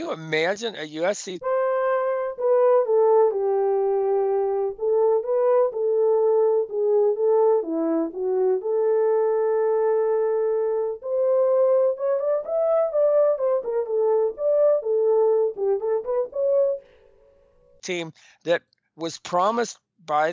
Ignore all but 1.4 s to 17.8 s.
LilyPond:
\new Staff \with { instrumentName = "horn" } { \time 4/4 \tempo 4 = 125 c''2 b'4 a'4 | g'2. a'4 | b'4 a'2 gis'4 | a'4 e'4 fis'4 a'4~ |
a'1 | c''2 cis''8 d''8 e''4 | d''4 c''8 ais'8 a'4 d''4 | a'4. g'8 a'8 b'8 cis''4 | }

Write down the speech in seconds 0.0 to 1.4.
you imagine a USC